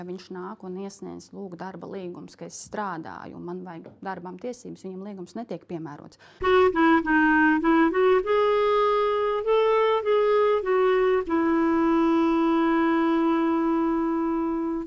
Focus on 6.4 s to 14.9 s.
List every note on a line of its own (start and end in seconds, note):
6.41 6.71 F#4
6.72 7.02 E4
7.03 7.60 D#4
7.60 7.90 E4
7.90 8.20 F#4
8.23 9.44 G#4
9.44 10.03 A4
10.03 10.62 G#4
10.62 11.23 F#4
11.26 14.87 E4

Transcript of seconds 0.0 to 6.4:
Ja viņš nāk un iesniedz lūk, darba līgumus, ka es strādāju, un man vajag darbam tiesības, viņam līgums netiek piemērots.